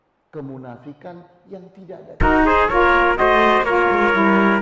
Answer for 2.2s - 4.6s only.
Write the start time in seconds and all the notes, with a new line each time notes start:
2.20 D#4 F#4 A#4
2.45 G#4 C5
2.68 A#3 F4 A#4 C#5
3.16 A3 F#4 C5 D#5
3.62 A#3 F4 A#4 C#5
3.91 G#3
4.12 G3 E4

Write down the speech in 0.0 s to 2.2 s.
kemunafikan yang tidak ada